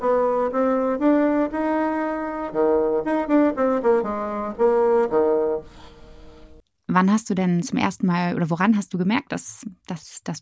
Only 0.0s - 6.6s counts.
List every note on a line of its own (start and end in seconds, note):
0.00 0.51 B3
0.51 0.99 C4
0.99 1.50 D4
1.52 2.52 D#4
2.52 3.03 D#3
3.04 3.27 D#4
3.27 3.53 D4
3.56 3.81 C4
3.82 4.02 A#3
4.02 4.53 G#3
4.58 5.09 A#3
5.09 5.60 D#3